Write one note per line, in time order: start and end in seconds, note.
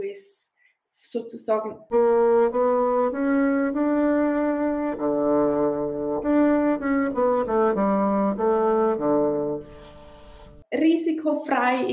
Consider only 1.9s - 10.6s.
1.90 2.50 A#3
2.50 3.11 B3
3.11 3.73 C#4
3.73 4.96 D4
4.98 6.22 D3
6.22 6.79 D4
6.79 7.10 C#4
7.14 7.45 B3
7.46 7.74 A3
7.74 8.36 G3
8.37 8.97 A3
8.97 9.59 D3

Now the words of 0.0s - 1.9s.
es sozusagen